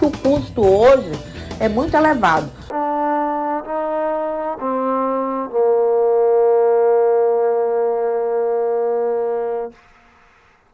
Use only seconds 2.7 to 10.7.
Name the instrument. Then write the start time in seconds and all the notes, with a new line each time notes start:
trombone
2.70 D4
3.64 D#4
4.60 C4
5.50 A#3